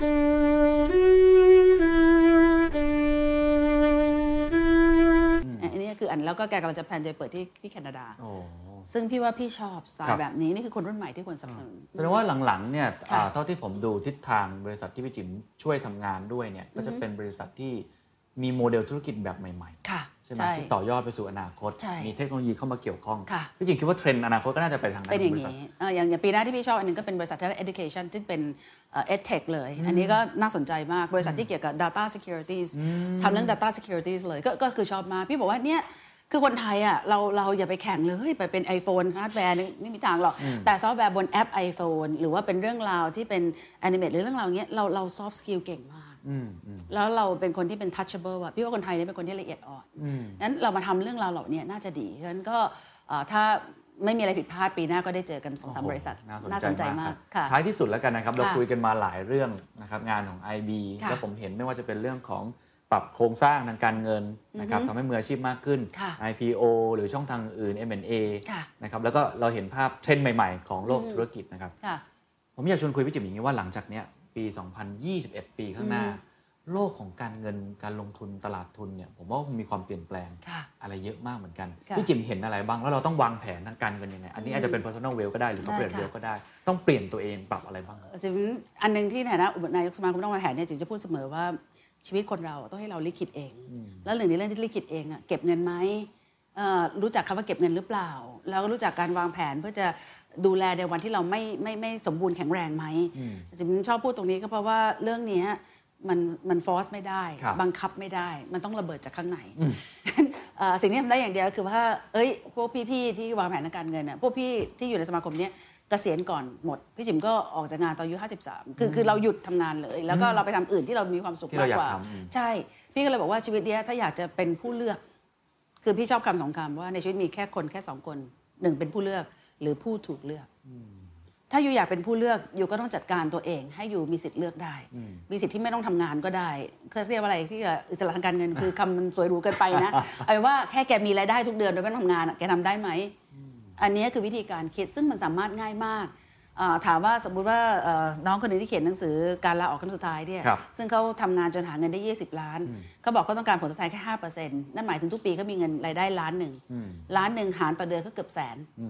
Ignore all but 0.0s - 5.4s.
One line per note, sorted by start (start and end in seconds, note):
0.00 0.89 D4
0.89 1.79 F#4
1.79 2.69 E4
2.72 4.51 D4
4.51 5.42 E4